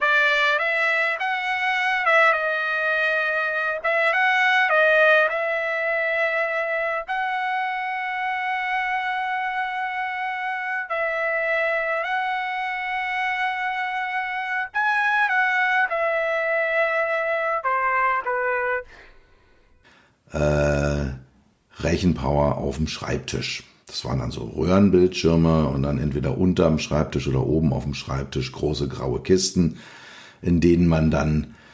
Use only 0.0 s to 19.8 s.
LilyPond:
\new Staff \with { instrumentName = "trumpet" } { \time 4/4 \tempo 4 = 102 d''4 e''4 fis''4. e''8 | dis''2~ dis''8 e''8 fis''4 | dis''4 e''2. | fis''1~ |
fis''2~ fis''8 e''4.~ | e''8 fis''2.~ fis''8~ | fis''4 gis''4 fis''4 e''4~ | e''2 c''4 b'4 | }